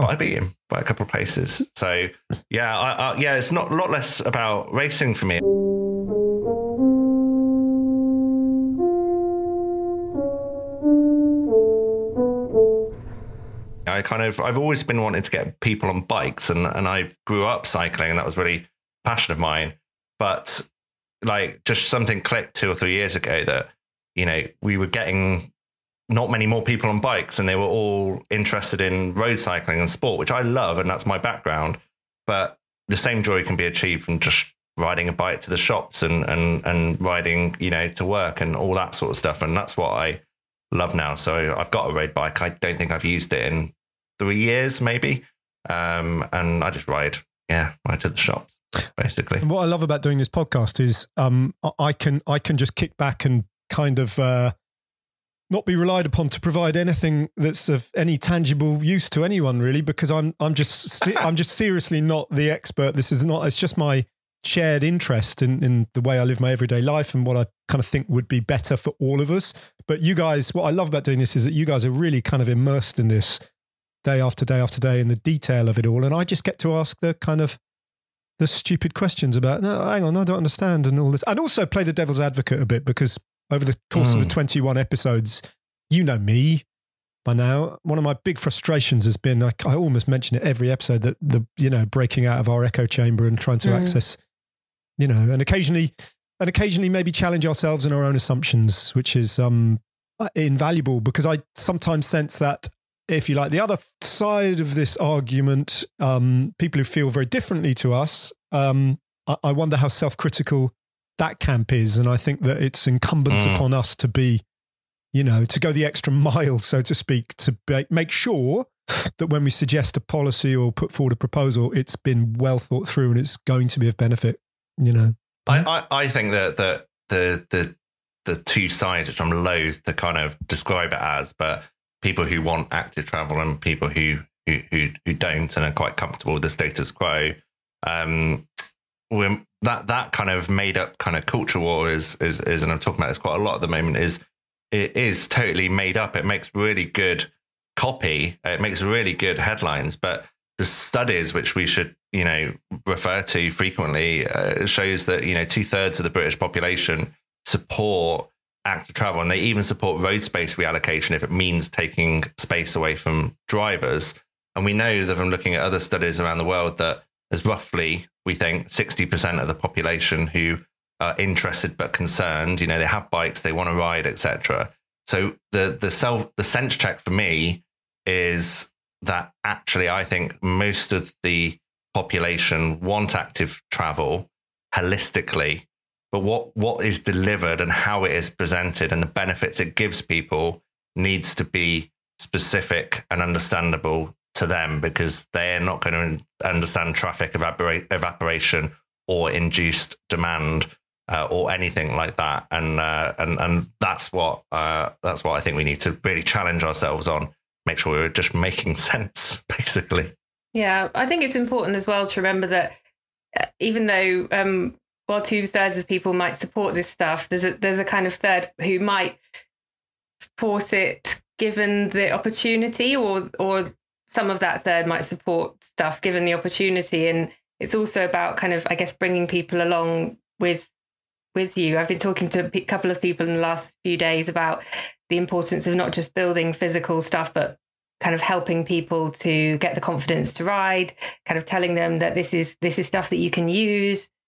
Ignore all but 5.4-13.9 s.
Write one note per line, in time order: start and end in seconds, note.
5.40 6.07 G3
6.08 6.42 G#3
6.44 6.77 A#3
6.77 8.78 C4
8.78 10.13 F4
10.14 10.81 C#4
10.81 11.46 D4
11.46 12.14 A3
12.15 12.49 B3
12.53 12.86 A3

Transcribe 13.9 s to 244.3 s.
I kind of I've always been wanting to get people on bikes, and and I grew up cycling, and that was really passion of mine. But like, just something clicked two or three years ago that you know we were getting not many more people on bikes, and they were all interested in road cycling and sport, which I love, and that's my background. But the same joy can be achieved from just riding a bike to the shops and and and riding you know to work and all that sort of stuff. And that's what I love now. So I've got a road bike. I don't think I've used it in three years maybe. Um and I just ride yeah ride to the shops basically. And what I love about doing this podcast is um, I can I can just kick back and kind of uh, not be relied upon to provide anything that's of any tangible use to anyone really because I'm I'm just se- I'm just seriously not the expert. This is not. It's just my shared interest in in the way I live my everyday life and what I kind of think would be better for all of us. But you guys, what I love about doing this is that you guys are really kind of immersed in this day after day after day in the detail of it all, and I just get to ask the kind of the stupid questions about no, hang on, I don't understand and all this, and also play the devil's advocate a bit because over the course of the Mm. twenty-one episodes, you know me by now. One of my big frustrations has been I, I almost mention it every episode that the you know breaking out of our echo chamber and trying to Mm. access, you know, and occasionally and occasionally maybe challenge ourselves and our own assumptions, which is um invaluable because I sometimes sense that if you like the other side of this argument, um, people who feel very differently to us, um, I, I wonder how self-critical that camp is, and I think that it's incumbent Mm. upon us to be, you know, to go the extra mile, so to speak, to be, make sure that when we suggest a policy or put forward a proposal, it's been well thought through and it's going to be of benefit. You know, I, I, I think that that the the the two sides, which I'm loath to kind of describe it as, but people who want active travel and people who who who, who don't and are quite comfortable with the status quo. Um, we're, that that kind of made up kind of culture war is, is is and I'm talking about this quite a lot at the moment is it is totally made up. It makes really good copy. It makes really good headlines, but the studies which we should you know refer to frequently uh, shows that you know two thirds of the British population support active travel, and they even support road space reallocation if it means taking space away from drivers. And we know that from looking at other studies around the world that there's roughly we think 60% of the population who are interested but concerned. You know, they have bikes, they want to ride, etc. So the the self the sense check for me is that actually I think most of the population want active travel holistically, but what what is delivered and how it is presented and the benefits it gives people needs to be specific and understandable to them because they're not going to understand traffic evapora- evaporation or induced demand uh, or anything like that. And uh, and and that's what uh, that's what I think we need to really challenge ourselves on. Make sure we're just making sense, basically. Yeah, I think it's important as well to remember that uh, even though um, while two thirds of people might support this stuff, there's a there's a kind of third who might support it given the opportunity, or or some of that third might support stuff given the opportunity. And it's also about kind of, I guess, bringing people along with with you. I've been talking to a couple of people in the last few days about the importance of not just building physical stuff, but kind of helping people to get the confidence to ride, kind of telling them that this is this is stuff that you can use,